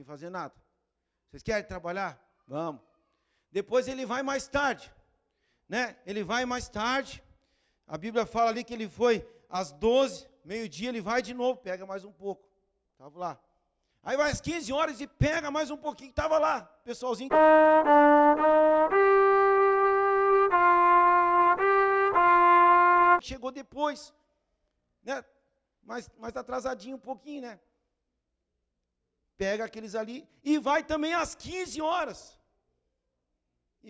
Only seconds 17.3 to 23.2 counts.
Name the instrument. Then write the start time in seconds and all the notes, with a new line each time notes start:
trombone
17.31 D#4
17.85 D4
18.37 D#4
18.90 G4
20.50 F4
21.58 G4
22.14 F4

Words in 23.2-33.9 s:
que chegou depois. Né? Mais, mais atrasadinho um pouquinho, né? Pega aqueles ali e vai também às 15 horas. E